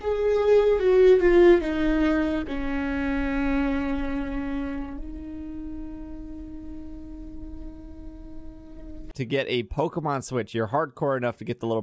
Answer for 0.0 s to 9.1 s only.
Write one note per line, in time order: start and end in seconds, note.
0.00 0.79 G#4
0.79 1.20 F#4
1.20 1.61 F4
1.61 2.44 D#4
2.47 4.97 C#4
4.97 9.11 D#4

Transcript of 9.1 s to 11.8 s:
to get a Pokemon Switch, you're hardcore enough to get the little